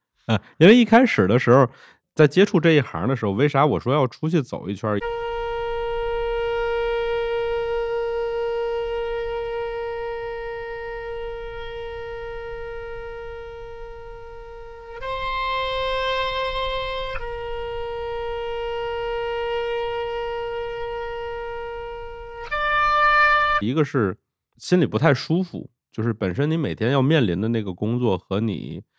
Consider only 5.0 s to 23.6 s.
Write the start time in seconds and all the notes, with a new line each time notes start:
5.01 A#4
15.00 C5
17.19 A#4
22.50 D5